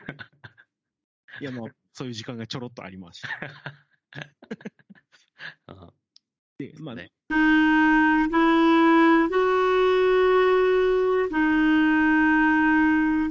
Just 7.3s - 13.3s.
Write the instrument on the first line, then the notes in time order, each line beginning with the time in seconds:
clarinet
7.30 D#4
8.30 E4
9.29 F#4
11.30 D#4